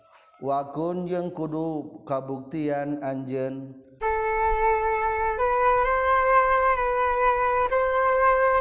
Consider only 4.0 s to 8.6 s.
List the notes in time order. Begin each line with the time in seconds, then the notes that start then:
4.01 A4
5.38 B4
5.84 C5
6.76 B4
7.70 C5